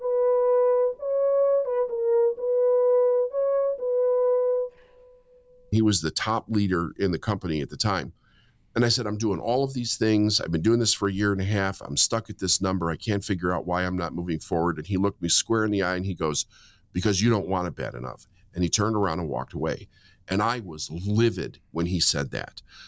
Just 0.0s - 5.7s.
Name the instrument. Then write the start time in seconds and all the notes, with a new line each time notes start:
horn
0.00 B4
0.99 C#5
1.65 B4
1.89 A#4
2.37 B4
3.30 C#5
3.78 B4